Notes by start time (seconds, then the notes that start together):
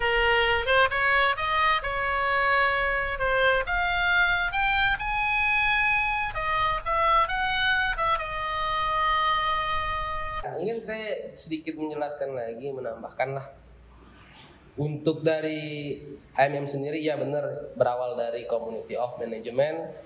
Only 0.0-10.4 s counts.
0.00 A#4
0.65 C5
0.90 C#5
1.36 D#5
1.82 C#5
3.18 C5
3.66 F5
4.52 G5
4.99 G#5
6.34 D#5
6.85 E5
7.28 F#5
7.96 E5
8.18 D#5